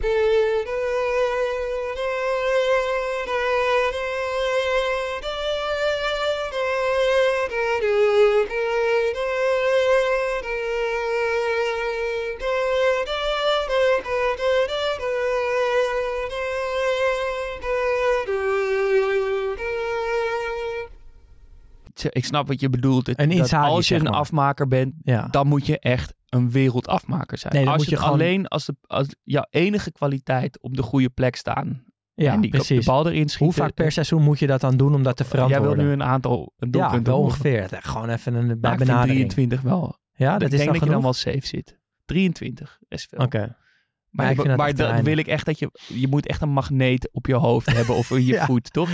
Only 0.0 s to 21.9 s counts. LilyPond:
\new Staff \with { instrumentName = "violin" } { \time 4/4 \tempo 4 = 92 a'4 b'2 c''4~ | c''4 b'4 c''2 | d''2 c''4. ais'8 | gis'4 ais'4 c''2 |
ais'2. c''4 | d''4 c''8 b'8 c''8 d''8 b'4~ | b'4 c''2 b'4 | g'2 ais'2 | }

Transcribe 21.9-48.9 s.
Ik snap wat je bedoelt. Het- Een dat Inzaghi, als je zeg een afmaker bent, Ja. dan moet je echt een wereldafmaker zijn. Nee, dan als moet je, gewoon- alleen als, de, als jouw enige kwaliteit op de goede plek staan Ja, en die precies. de bal erin schieten. Hoe vaak per seizoen moet je dat dan doen om dat te Jij verantwoorden? wil nu een aantal een ja, doelpunten wel horen. ongeveer. Gewoon even een vind benadering. 23 wel. Ja, dat ik is denk dan dat je dan wel safe zit. 23 is veel. Oké. Maar, dat maar weinig. wil ik echt dat je... Je moet echt een magneet op je hoofd hebben of in je Ja. voet, toch?